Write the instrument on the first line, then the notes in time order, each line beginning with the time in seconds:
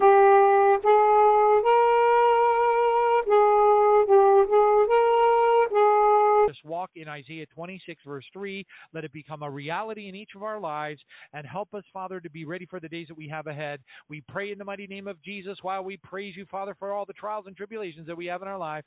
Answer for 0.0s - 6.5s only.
saxophone
0.00 G4
0.83 G#4
1.62 A#4
3.25 G#4
4.05 G4
4.46 G#4
4.86 A#4
5.70 G#4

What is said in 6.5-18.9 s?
us walk in Isaiah 26, verse 3. Let it become a reality in each of our lives and help us, Father, to be ready for the days that we have ahead. We pray in the mighty name of Jesus while we praise you, Father, for all the trials and tribulations that we have in our